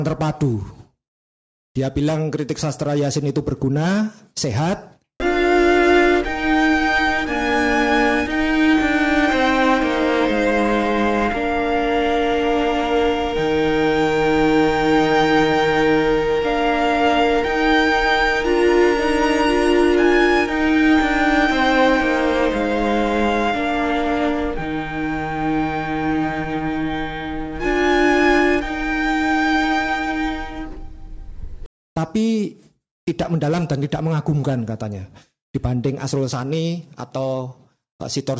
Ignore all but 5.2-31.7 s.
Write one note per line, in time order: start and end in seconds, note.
5.20 6.23 D4
5.20 6.23 F4
5.20 9.27 A#4
5.20 6.22 F5
6.24 7.26 D#4
6.24 7.27 D#4
6.24 7.26 G5
7.26 8.27 A#3
7.26 8.26 D4
7.26 8.28 G#5
8.26 8.76 D#4
8.26 11.32 D#4
8.26 10.29 G5
8.80 9.31 D4
9.27 9.81 C4
9.27 11.31 C5
9.81 10.29 A#3
10.29 11.30 G#3
10.29 13.34 F5
11.32 13.35 A#3
11.32 13.35 D4
11.32 21.49 A#4
13.34 16.41 D#3
13.34 16.41 D#4
13.34 16.39 G5
16.41 17.43 A#3
16.41 17.44 D4
16.41 17.43 F5
17.43 18.44 D#4
17.43 18.44 G5
18.44 20.47 D4
18.44 18.95 F4
18.44 19.96 A#5
18.97 19.47 D#4
19.47 20.48 F4
19.97 20.47 G#5
20.47 20.98 D#4
20.47 23.53 D#4
20.47 22.51 G5
21.01 21.49 D4
21.49 22.00 C4
21.49 23.54 C5
22.00 22.51 A#3
22.53 23.54 G#3
22.53 24.54 F5
23.53 24.55 A#3
23.53 24.55 D4
23.53 30.66 A#4
24.54 27.63 D#3
24.54 27.60 D#4
24.54 27.59 G5
27.59 28.63 D4
27.59 28.61 F4
27.59 28.61 G#5
28.61 30.66 D#4
28.61 30.64 G5